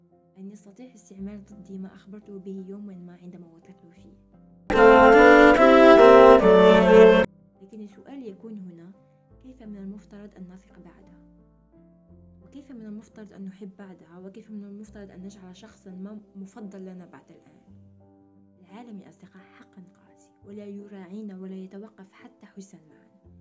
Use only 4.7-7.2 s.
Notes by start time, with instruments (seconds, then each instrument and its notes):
4.70 bassoon A3, cello C4, horn A4
4.76 clarinet F5
5.13 bassoon B3, cello D4
5.56 bassoon C4, cello E4, horn G4, clarinet E5
5.96 bassoon A#3, cello C4
6.39 bassoon F#3, cello A3, horn A4, clarinet D5
6.82 clarinet C5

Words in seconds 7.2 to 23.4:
لكن السؤال يكون هنا كيف من المفترض أن نثق بعدها وكيف من المفترض أن نحب بعدها وكيف من المفترض أن نجعل شخصا ما مفضل لنا بعد الآن؟ العالم يا أصدقاء حقا قاسي ولا يراعينا ولا يتوقف حتى حسن معنا